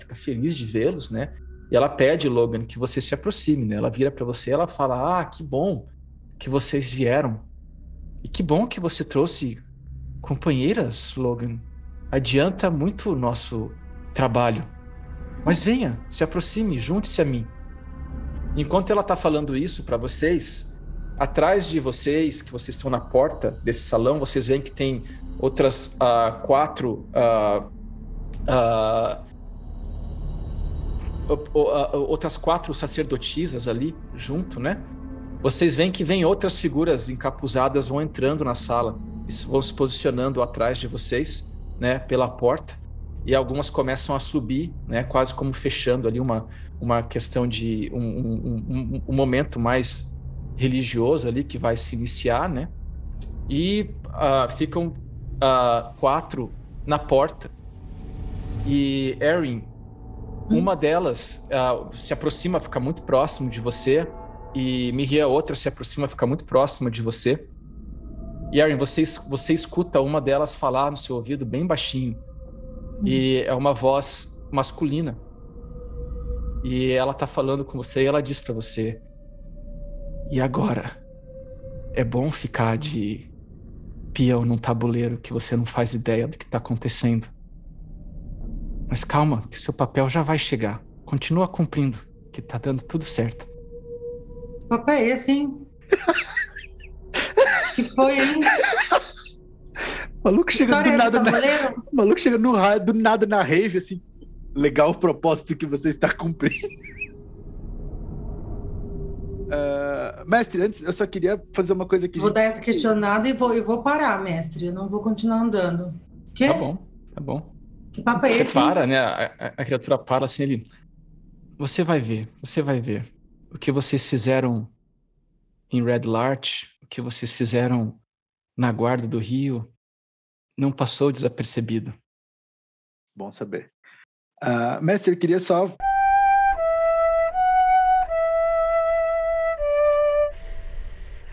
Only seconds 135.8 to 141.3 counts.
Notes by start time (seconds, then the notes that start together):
135.80 G5
136.55 E5
137.31 F#5
138.07 E5
139.57 D5